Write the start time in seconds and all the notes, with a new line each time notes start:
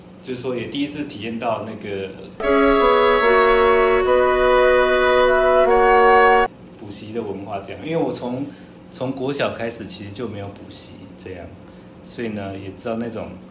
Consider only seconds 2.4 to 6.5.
2.40 C#4 G#4 C#5 E5
2.79 B3
3.20 A#3 F#4
4.04 B3 B4 D#5
5.26 E5
5.64 A#3 C#5 F#5